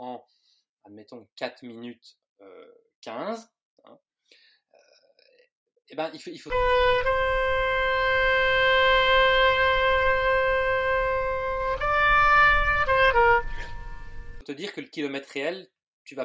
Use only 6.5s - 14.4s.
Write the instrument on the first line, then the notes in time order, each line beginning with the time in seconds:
oboe
6.50 B4
7.04 C5
11.79 D5
12.87 C5
13.13 A#4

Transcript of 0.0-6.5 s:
en, admettons, 4 minutes 15, euh, hein, euh, eh ben, il, faut,